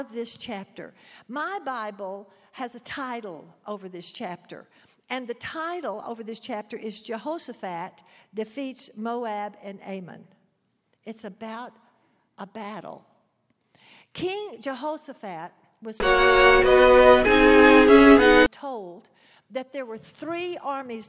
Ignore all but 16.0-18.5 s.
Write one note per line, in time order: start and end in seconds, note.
16.00 16.62 A#3
16.00 17.25 F#4
16.00 16.64 C#5
16.00 16.64 F#5
16.63 17.25 B3
16.63 17.24 B4
16.63 17.24 D#5
17.24 17.88 C4
17.24 17.87 D#4
17.24 18.46 G#4
17.24 17.86 G#5
17.87 18.18 C#4
17.87 18.16 C#4
17.87 18.19 E5
18.16 18.46 B3
18.16 18.46 D#4
18.16 18.46 F#5